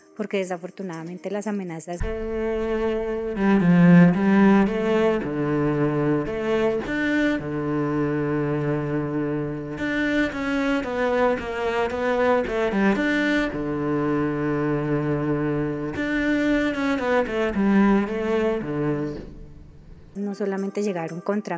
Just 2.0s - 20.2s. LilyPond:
\new Staff \with { instrumentName = "cello" } { \time 4/4 \tempo 4 = 112 a2~ a8 g8 f4 | g4 a4 d2 | a4 d'4 d2~ | d2~ d8 d'4 cis'8~ |
cis'8 b4 ais4 b4 a8 | g8 d'4 d2~ d8~ | d2 d'4. cis'8 | b8 a8 g4 a4 d4 | }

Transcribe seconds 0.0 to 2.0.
porque desafortunadamente las amenazas